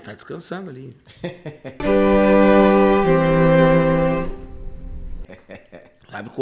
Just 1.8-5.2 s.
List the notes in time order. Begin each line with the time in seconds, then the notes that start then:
1.80 G3 D4 G4 B4
3.03 E3 C4 C5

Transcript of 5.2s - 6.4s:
Sabe que